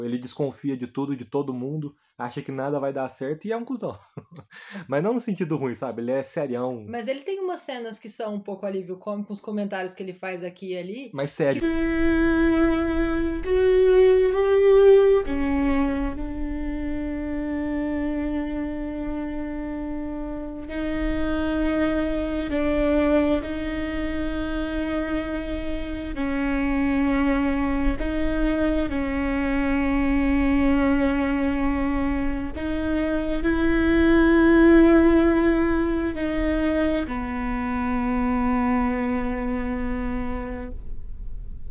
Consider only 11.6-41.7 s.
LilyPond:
\new Staff \with { instrumentName = "viola" } { \time 4/4 \tempo 4 = 66 e'2 fis'4 g'4 | cis'4 d'2.~ | d'2 dis'2 | d'4 dis'2. |
cis'2 dis'4 cis'4~ | cis'2. dis'4 | e'2. dis'4 | b1 | }